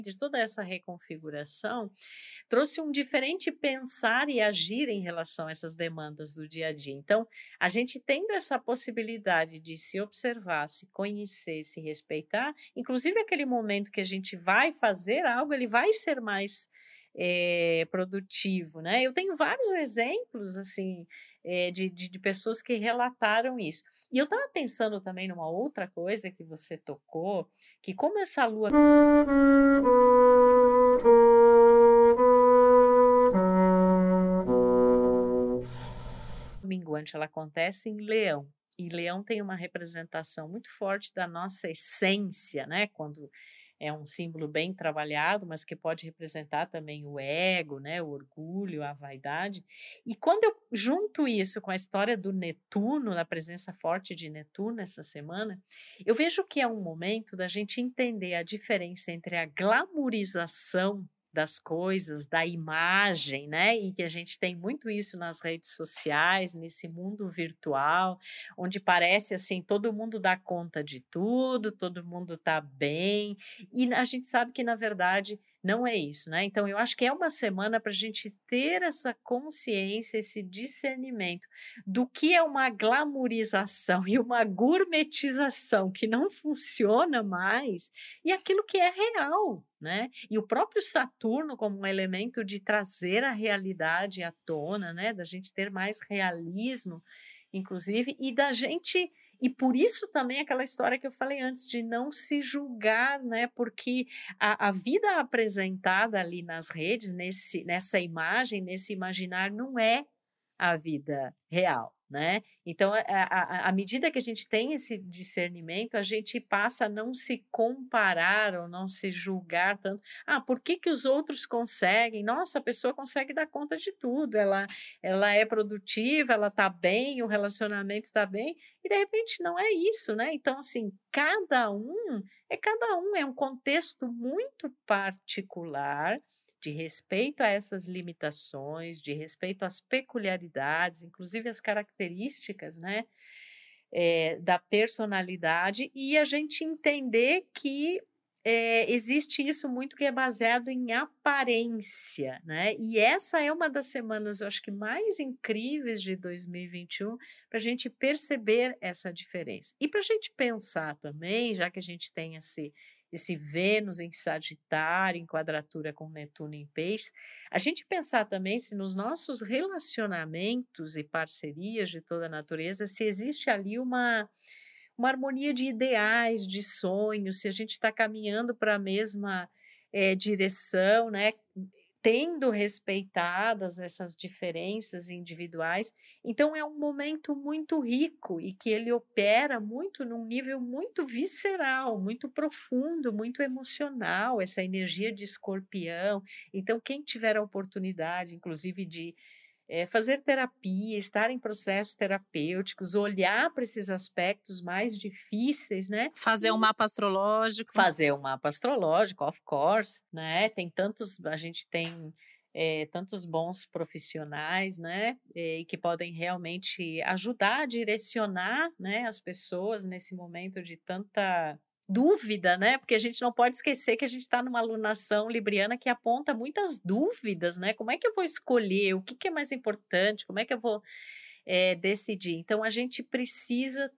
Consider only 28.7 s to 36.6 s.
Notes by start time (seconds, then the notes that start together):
28.70 D4
29.25 C#4
29.82 B3
31.03 A#3
32.15 B3
33.32 F#3
34.44 B2